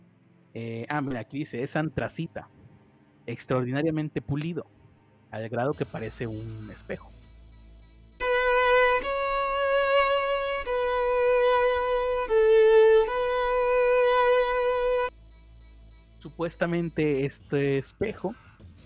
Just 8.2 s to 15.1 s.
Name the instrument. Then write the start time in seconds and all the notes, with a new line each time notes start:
violin
8.20 B4
9.02 C#5
10.65 B4
12.28 A4
13.07 B4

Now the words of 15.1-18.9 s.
Supuestamente este espejo